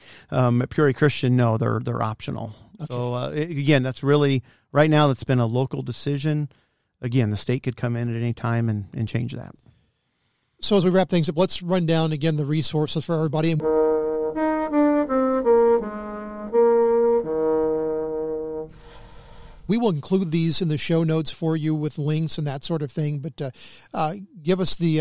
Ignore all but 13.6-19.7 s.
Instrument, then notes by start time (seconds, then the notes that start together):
bassoon
13.60 D#3
14.34 D#4
14.70 D4
15.07 C4
15.43 A#3
15.79 G#3
16.51 A#3
17.23 D#3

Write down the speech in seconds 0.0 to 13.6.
um, at Peoria Christian, no, they're they're optional. So uh, again, that's really right now. That's been a local decision. Again, the state could come in at any time and, and change that. So as we wrap things up, let's run down again the resources for everybody, and